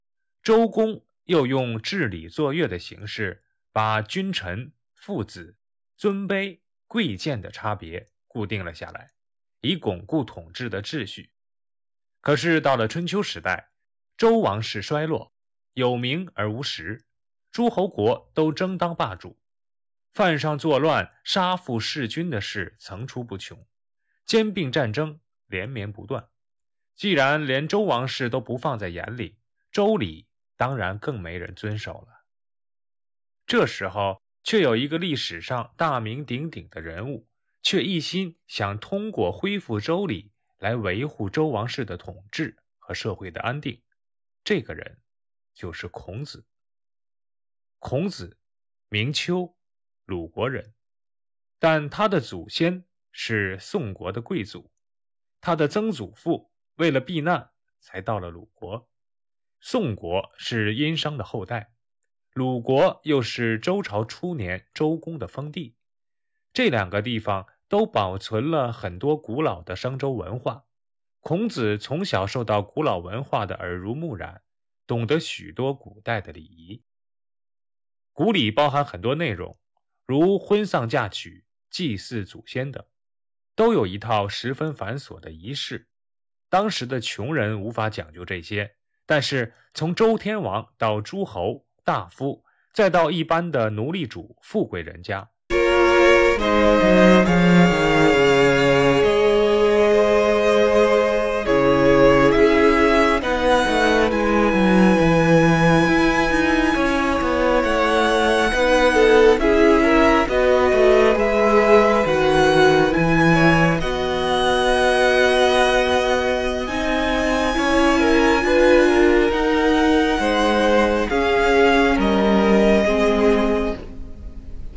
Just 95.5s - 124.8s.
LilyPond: <<
  \new Staff \with { instrumentName = "violin" } { \time 4/4 \tempo 4 = 68 cis''4 dis''4 f''2 | dis''2~ dis''8. cis''4 e''16~ | e''8. fis''4 gis''2~ gis''16~ | gis''4.~ gis''16 fis''2 e''16~ |
e''8. dis''4 e''4 fis''4 gis''16~ | gis''8. fis''2.~ fis''16 | gis''2. fis''4~ | fis''4 f''4 dis''2 | }
  \new Staff \with { instrumentName = "violin" } { \time 4/4 ais'4 c''4 cis''2~ | cis''4 c''4.~ c''16 gis'4~ gis'16~ | gis'8. b'2.~ b'16~ | b'8. cis''2 b'8 a'8 gis'16~ |
gis'16 ais'8 b'2.~ b'16~ | b'16 cis''8 dis''2.~ dis''16~ | dis''4 cis''8 ais'8 b'8 ais'4. | c''4 gis'4 ais'4 gis'4 | }
  \new Staff \with { instrumentName = "viola" } { \time 4/4 f'4 dis'4 gis'2~ | gis'2~ gis'8. e'4~ e'16~ | e'8. dis'4 e'2~ e'16~ | e'2~ e'8. dis'4 e'16~ |
e'8. fis'4 gis'4 fis'4 e'16~ | e'8. fis'2.~ fis'16 | dis'4 e'4 f'4 dis'4~ | dis'4 cis'2 c'4 | }
  \new Staff \with { instrumentName = "cello" } { \time 4/4 ais4 gis8 fis8 f8 dis8 cis4 | gis2~ gis8. cis4 cis'16~ | cis'8. b8 a8 gis8 fis8 e4 e'16~ | e'16 dis'8 cis'8 b8 a4 b4 cis'16~ |
cis'8. b8 a8 gis4 dis4 e16~ | e8. b2.~ b16 | c'4 cis'4 d'4 dis'4 | gis4 cis'4 g4 gis4 | }
>>